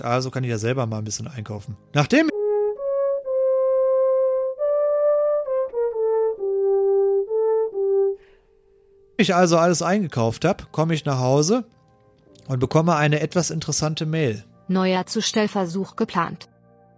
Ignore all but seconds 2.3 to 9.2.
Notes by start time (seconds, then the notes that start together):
2.30 G#4
2.76 C#5
3.24 C5
4.58 D5
5.45 C5
5.72 A#4
5.91 A4
6.38 G4
7.26 A4
7.72 G4